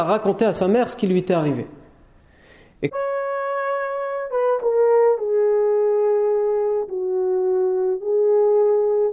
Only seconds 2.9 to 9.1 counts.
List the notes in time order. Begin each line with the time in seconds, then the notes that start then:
2.91 C#5
4.30 B4
4.61 A#4
5.18 G#4
6.88 F#4
8.00 G#4